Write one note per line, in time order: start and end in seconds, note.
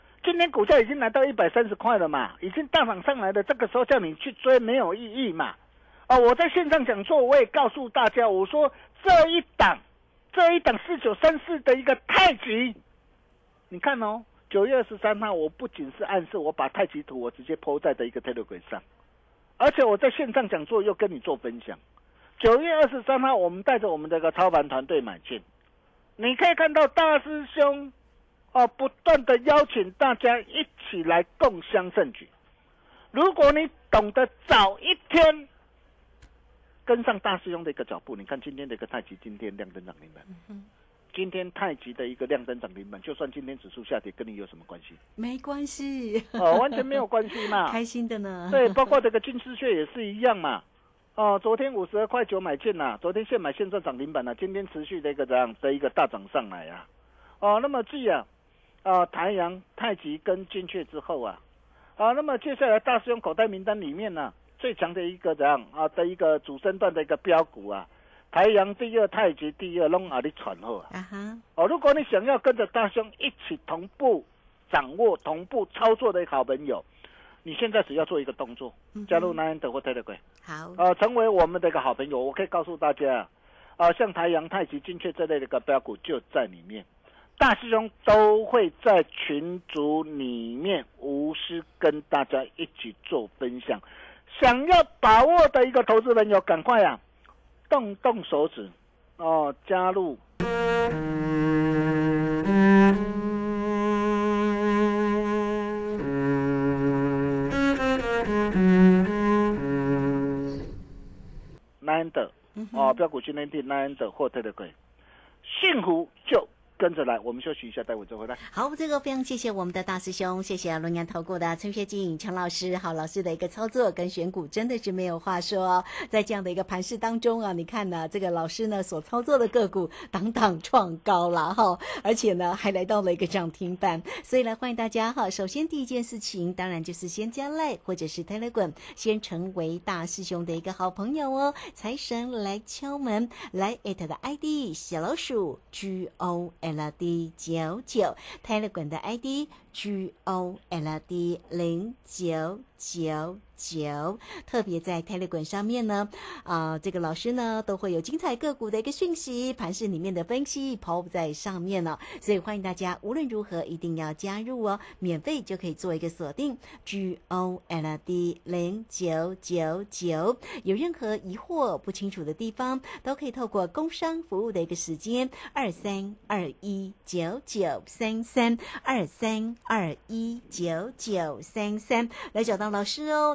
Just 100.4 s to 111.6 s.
100.40 100.91 A#3
100.91 102.44 D#3
102.44 102.94 G3
102.94 105.99 G#3
106.00 107.51 C#3
107.51 107.77 C#4
107.77 107.99 C4
107.99 108.25 A#3
108.26 108.51 G#3
108.54 109.05 F#3
109.05 109.56 G#3
109.56 110.58 C#3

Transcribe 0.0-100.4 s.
今天股价已经来到一百三十块了嘛，已经大涨上来的，这个时候叫你去追没有意义嘛。哦，我在线上讲座，我也告诉大家，我说这一档，这一档四九三四的一个太极，你看哦，九月二十三号，我不仅是暗示我把太极图我直接抛在的一个 Telegram 上，而且我在线上讲座又跟你做分享。九月二十三号，我们带着我们这个操盘团队买进，你可以看到大师兄哦，不断的邀请大家一起来共襄盛举。如果你懂得早一天跟上大师兄的一个脚步，你看今天的一个太极，今天亮灯涨停板。今天太极的一个亮灯涨停板，就算今天指数下跌，跟你有什么关系？没关系，哦，完全没有关系嘛。开心的呢。对，包括这个金丝雀也是一样嘛。哦，昨天五十二块九买进啦，昨天现买现赚涨停板了，今天持续的一个这样的一个大涨上来啊。哦，那么继啊，啊台阳、太极跟金雀之后啊，啊，那么接下来大师兄口袋名单里面呢、最强的一个怎样啊的一个主升段的一个标股啊，台阳第二，太极第二，拢啊你传后啊。啊哈，哦，如果你想要跟着大兄一起同步掌握、同步操作的好朋友，你现在只要做一个动作，加入 Nine 或 Telegram，好，呃，成为我们的一个好朋友。我可以告诉大家，啊、像台阳、太极、金雀这类的一个标股就在里面，大师兄都会在群组里面无私跟大家一起做分享。想要把握的一个投资朋友，赶快啊，动动手指哦，加入